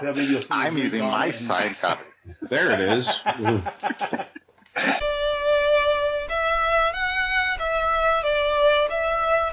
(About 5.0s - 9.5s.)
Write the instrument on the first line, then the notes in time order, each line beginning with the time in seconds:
violin
5.00 D5
6.29 E5
6.93 F#5
7.59 E5
8.23 D5
8.90 E5